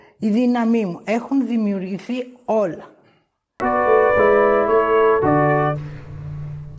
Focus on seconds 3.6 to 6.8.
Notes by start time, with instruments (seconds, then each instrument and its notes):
3.60 tuba B3, trombone F#4, horn B4, trumpet D5
3.85 tuba A3
4.16 tuba G#3, trombone E4
4.67 tuba A3, horn A4, trumpet C#5
5.21 tuba D3, trombone F#4, trumpet D5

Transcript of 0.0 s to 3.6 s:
η δύναμή μου. Έχουν δημιουργηθεί όλα.